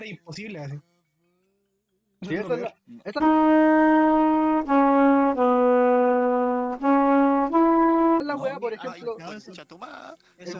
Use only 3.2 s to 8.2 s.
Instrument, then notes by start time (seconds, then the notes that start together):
saxophone
3.20 D#4
4.65 C#4
5.34 B3
6.78 C#4
7.49 E4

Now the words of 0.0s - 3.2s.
es imposible así. Sí, es esa es la, esa